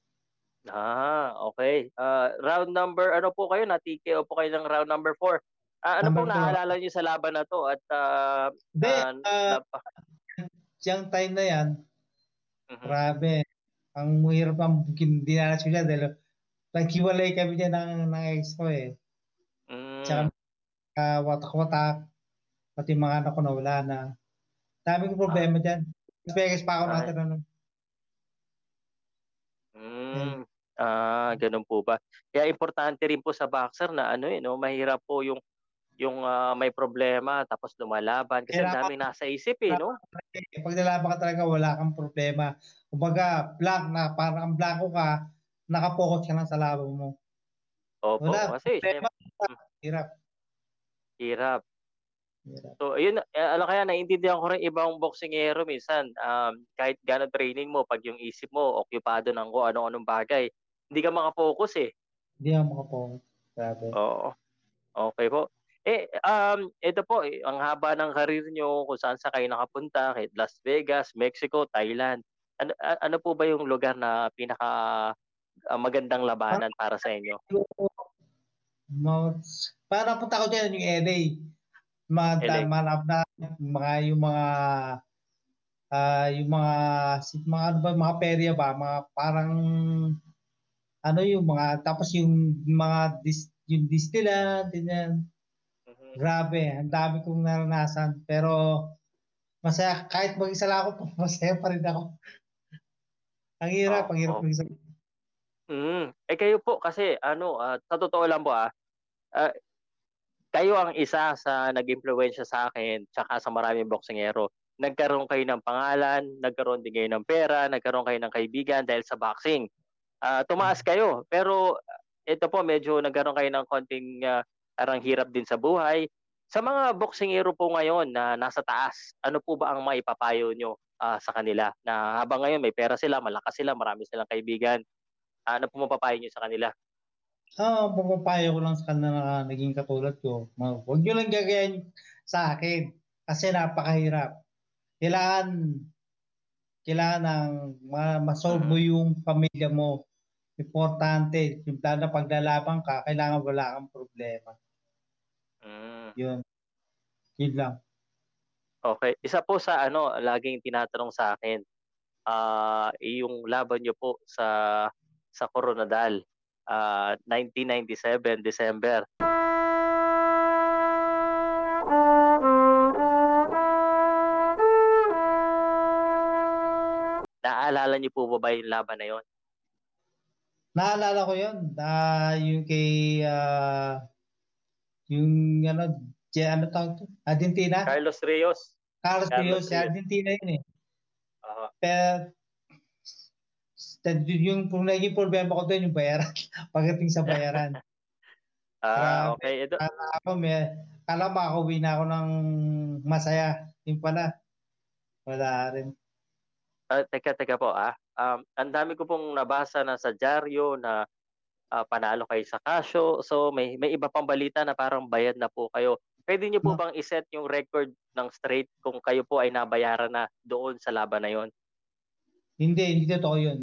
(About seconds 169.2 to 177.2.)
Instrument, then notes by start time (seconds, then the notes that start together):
trombone
169.20 E4
171.88 D4
172.40 C4
172.95 D4
173.51 E4
174.58 A4
175.09 E4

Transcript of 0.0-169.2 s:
Ah, okay. Uh, round number, ano po kayo? Na-TKO po kayo ng round number 4. Uh, ano pong naalala niyo sa laban na to? At uh, Hindi, uh, uh, siyang time na yan, uh-huh. grabe. Ang mahirap ang dinalas ko siya dahil naghiwalay kami niya ng, ng ex ko eh. Mm. Tsaka uh, watak-watak, pati mga anak ko nawala na. Daming problema ah. dyan. Vegas pa ako ah. natin ano. Mm. Ah, ganun po ba? Kaya importante rin po sa boxer na ano eh, no, mahirap po yung yung uh, may problema tapos lumalaban kasi ang daming nasa isip eh, no? Pag nalaban ka talaga, wala kang problema. Kumbaga, blank na, parang blanco ka, nakapokus ka lang sa laban mo. Opo, wala, kasi problema, hirap. Hirap. Hirap. So, ayun, eh, alam kaya, naiintindihan ko rin ibang boksingero minsan, um, kahit gano'n training mo, pag yung isip mo, okupado ng kung anong-anong bagay, hindi ka makapokus eh. Hindi ka makapokus. Grabe. Oo. Okay po. Eh, um, ito po, eh, ang haba ng karir nyo, kung saan sa kayo nakapunta, kahit Las Vegas, Mexico, Thailand. Ano, ano po ba yung lugar na pinaka uh, magandang labanan para sa inyo? Para punta ko dyan yung LA. Mga, LA. mga, mga yung mga uh, yung mga mga ano ba mga perya ba mga parang ano yung mga tapos yung mga dis, yung distillate din Grabe, ang dami kong naranasan. Pero masaya, kahit mag-isa lang ako, masaya pa rin ako. ang hirap, oh, ang hirap oh. mag-isa. Mm. Eh kayo po kasi ano, uh, sa totoo lang po ah, uh, kayo ang isa sa nag-impluwensya sa akin tsaka sa maraming boksingero. Nagkaroon kayo ng pangalan, nagkaroon din kayo ng pera, nagkaroon kayo ng kaibigan dahil sa boxing. Uh, tumaas kayo, pero ito po medyo nagkaroon kayo ng konting uh, parang hirap din sa buhay. Sa mga boksingero po ngayon na nasa taas, ano po ba ang maipapayo nyo uh, sa kanila? Na habang ngayon may pera sila, malakas sila, marami silang kaibigan. Ano po mapapayo nyo sa kanila? Ah, uh, mapapayo ko lang sa kanila na naging katulad ko. Huwag nyo lang gagayan sa akin kasi napakahirap. Kailangan kailangan ng ma-solve mo mm-hmm. yung pamilya mo. Importante, yung na paglalaban ka, kailangan wala kang problema. Mm. Yun. Yun lang. Okay. Isa po sa ano, laging tinatanong sa akin, uh, yung laban nyo po sa sa Coronadal, uh, 1997, December.